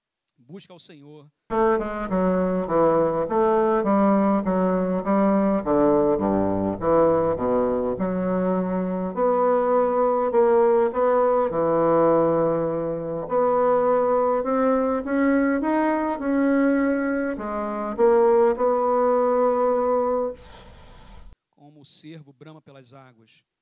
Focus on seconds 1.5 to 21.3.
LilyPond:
\new Staff \with { instrumentName = "bassoon" } { \time 4/4 \tempo 4 = 102 a8 gis8 fis4 e4 a4 | g4 fis4 g4 d4 | g,4 e4 b,4 fis4~ | fis4 b2 ais4 |
b4 e2. | b2 c'4 cis'4 | dis'4 cis'2 gis4 | ais4 b2. | }